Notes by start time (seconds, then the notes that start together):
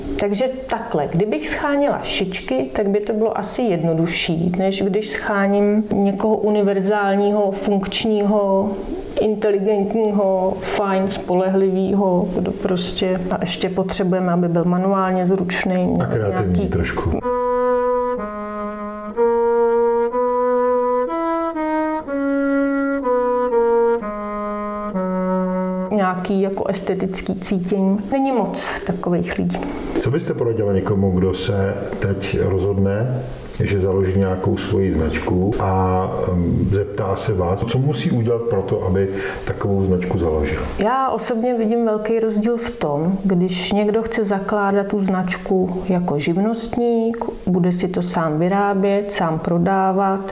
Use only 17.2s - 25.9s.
17.21 B3
18.17 G#3
19.15 A#3
20.10 B3
21.06 E4
21.54 D#4
22.06 C#4
23.02 B3
23.49 A#3
24.00 G#3
24.92 F#3